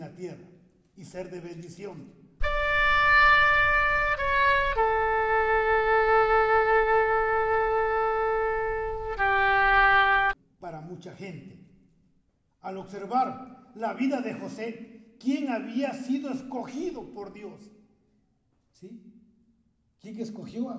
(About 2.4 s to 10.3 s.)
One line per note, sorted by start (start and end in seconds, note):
2.42 4.17 D5
4.17 4.76 C#5
4.76 9.17 A4
9.17 10.33 G4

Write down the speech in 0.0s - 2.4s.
la tierra y ser de bendición